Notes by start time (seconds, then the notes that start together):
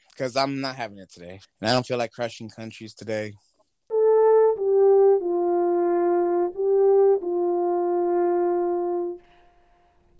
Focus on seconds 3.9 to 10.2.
3.90 A4
4.56 G4
5.20 F4
6.54 G4
7.21 F4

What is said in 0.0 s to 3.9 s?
Because I'm not having it today, and I don't feel like crushing countries today.